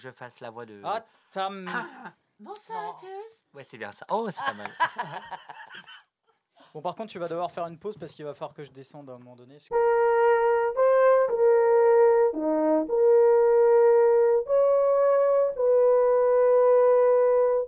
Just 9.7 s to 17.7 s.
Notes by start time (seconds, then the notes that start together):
9.71 A#4
10.75 C5
11.29 A#4
12.33 D#4
12.88 A#4
14.46 C#5
15.56 B4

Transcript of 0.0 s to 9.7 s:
je fasse la voix de. Ah, t'as... m- Bonsoir à tous. Ouais, c'est bien ça. Oh, c'est pas mal. Bon, par contre, tu vas devoir faire une pause parce qu'il va falloir que je descende à un moment donné, parce